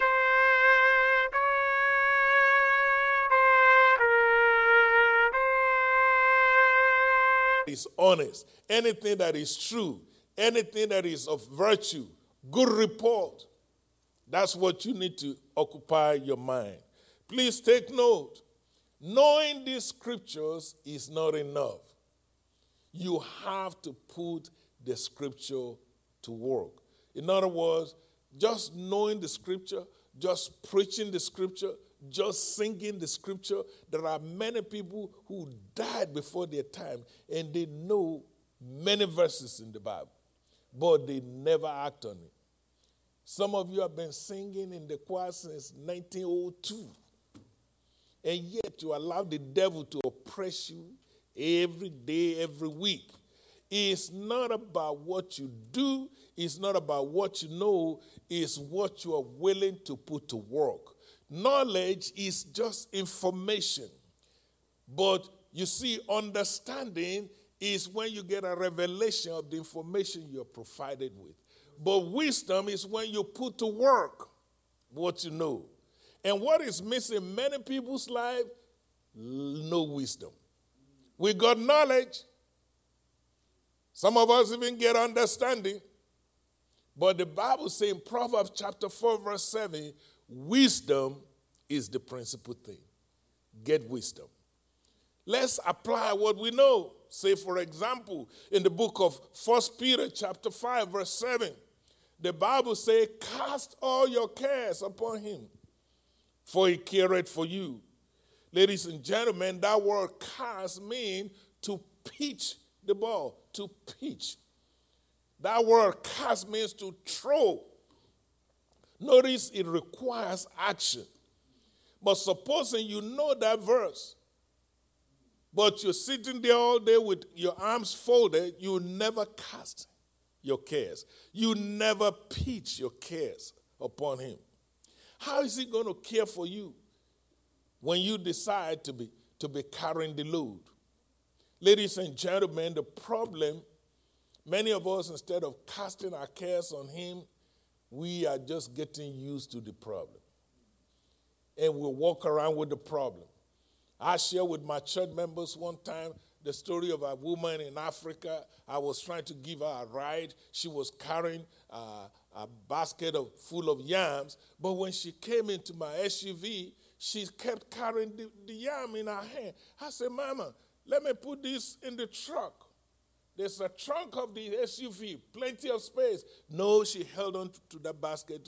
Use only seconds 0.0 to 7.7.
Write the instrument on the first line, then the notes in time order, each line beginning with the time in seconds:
trumpet
0.00 C5
1.32 C#5
3.30 C5
3.99 A#4
5.32 C5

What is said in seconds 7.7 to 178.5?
is honest, anything that is true, anything that is of virtue, good report. That's what you need to occupy your mind. Please take note. Knowing these scriptures is not enough. You have to put the scripture to work. In other words, just knowing the scripture, just preaching the scripture, just singing the scripture. There are many people who died before their time and they know many verses in the Bible, but they never act on it. Some of you have been singing in the choir since 1902, and yet you allow the devil to oppress you every day, every week. It's not about what you do, it's not about what you know, it's what you are willing to put to work. Knowledge is just information. But you see, understanding is when you get a revelation of the information you're provided with. But wisdom is when you put to work what you know. And what is missing many people's life? No wisdom. We got knowledge. Some of us even get understanding. But the Bible says in Proverbs chapter 4, verse 7, Wisdom is the principal thing. Get wisdom. Let's apply what we know. Say, for example, in the book of First Peter, chapter 5, verse 7, the Bible says, Cast all your cares upon him, for he careth for you. Ladies and gentlemen, that word cast means to pitch the ball, to pitch. That word cast means to throw Notice it requires action. But supposing you know that verse, but you're sitting there all day with your arms folded, you never cast your cares. You never pitch your cares upon Him. How is He going to care for you when you decide to be to be carrying the load. Ladies and gentlemen, the problem, many of us, instead of casting our cares on Him, we are just getting used to the problem. And we walk around with the problem. I shared with my church members one time the story of a woman in Africa. I was trying to give her a ride. She was carrying uh, a basket of, full of yams. But when she came into my SUV, she kept carrying the, the yam in her hand. I said, Mama, let me put this in the truck. There's a trunk of the SUV, plenty of space. No, she held on to that basket